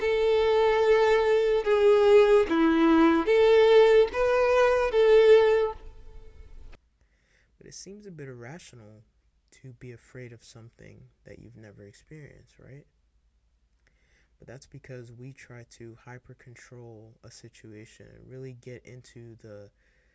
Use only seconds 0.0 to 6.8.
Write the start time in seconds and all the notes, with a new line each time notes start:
0.00 A4
1.64 G#4
2.49 E4
3.26 A4
4.12 B4
4.91 A4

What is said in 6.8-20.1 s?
But it seems a bit irrational to be afraid of something that you've never experienced, right? But that's because we try to hyper control a situation and really get into the